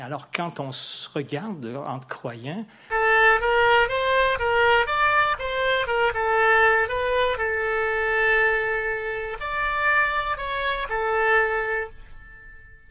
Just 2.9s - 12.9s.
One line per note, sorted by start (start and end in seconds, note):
2.90 3.40 A4
3.40 3.88 A#4
3.88 4.38 C5
4.38 4.86 A#4
4.86 5.36 D5
5.38 5.87 C5
5.87 6.12 A#4
6.14 6.88 A4
6.88 7.37 B4
7.37 9.37 A4
9.40 10.37 D5
10.37 10.87 C#5
10.89 11.89 A4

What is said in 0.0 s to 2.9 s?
Alors quand on se regarde entre croyants,